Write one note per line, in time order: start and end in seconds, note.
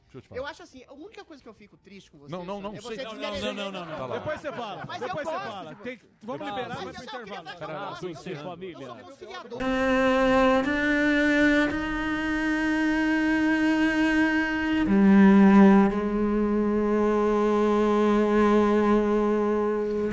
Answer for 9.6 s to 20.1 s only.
9.60 10.64 C4
10.64 11.70 D4
11.70 14.86 D#4
14.86 15.90 G3
15.90 20.11 G#3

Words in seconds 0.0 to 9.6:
deixa eu te falar. Eu acho assim, a única coisa que eu fico triste com você, Não, não, não é sei. Não, não, não, não, não. trabalho. Depois você fala. Mas Depois você fala. de Tem- vamos Mas liberar, pro queria intervalo. eu sou- família. Eu sou conciliador.